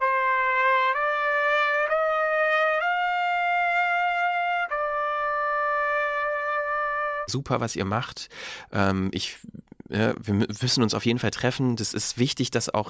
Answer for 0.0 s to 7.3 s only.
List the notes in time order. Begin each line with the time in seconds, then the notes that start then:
0.00 C5
0.94 D5
1.88 D#5
2.80 F5
4.70 D5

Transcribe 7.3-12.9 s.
super, was ihr macht. Ähm, ich ja, wir müssen uns auf jeden Fall treffen. Das ist wichtig, dass auch